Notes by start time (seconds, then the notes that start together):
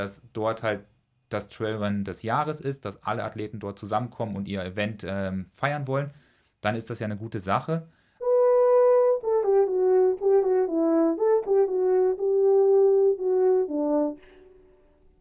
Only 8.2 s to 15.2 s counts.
8.20 B4
9.23 A4
9.43 G4
9.66 F#4
10.20 G4
10.43 F#4
10.68 E4
11.17 A4
11.46 G4
11.67 F#4
12.17 G4
13.18 F#4
13.67 D4